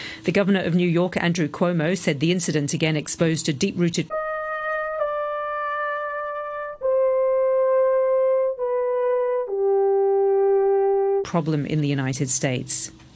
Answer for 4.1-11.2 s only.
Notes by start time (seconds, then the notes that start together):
4.10 D#5
4.99 D5
6.81 C5
8.58 B4
9.47 G4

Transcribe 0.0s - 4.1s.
The governor of New York, Andrew Cuomo, said the incident again exposed a deep rooted